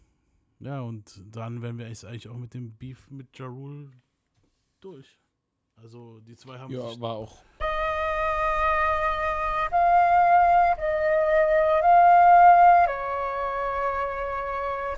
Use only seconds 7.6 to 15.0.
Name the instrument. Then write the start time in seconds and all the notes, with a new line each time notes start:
flute
7.60 D#5
9.71 F5
10.77 D#5
11.81 F5
12.86 C#5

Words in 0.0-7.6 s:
Ja, und dann wären wir jetzt eigentlich auch mit dem Beef mit Ja Rule durch. Also die zwei haben Ja, war auch,